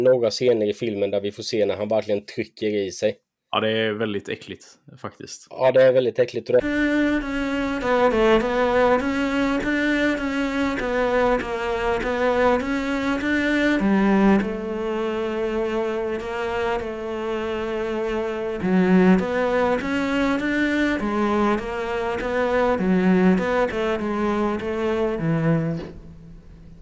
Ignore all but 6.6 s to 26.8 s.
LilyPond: \new Staff \with { instrumentName = "cello" } { \time 4/4 \tempo 4 = 100 d'4 cis'4 b8 a8 b4 | cis'4 d'4 cis'4 b4 | ais4 b4 cis'4 d'4 | g4 a2. |
ais4 a2. | fis4 b4 cis'4 d'4 | gis4 ais4 b4 fis4 | b8 a8 gis4 a4 e4 | }